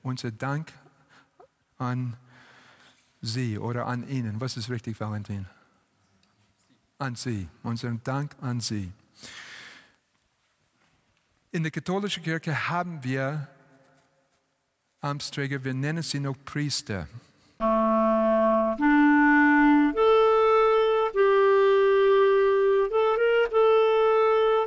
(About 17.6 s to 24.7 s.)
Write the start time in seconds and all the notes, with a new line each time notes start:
17.60 A3
18.78 D4
19.93 A4
21.13 G4
22.90 A4
23.17 A#4
23.51 A4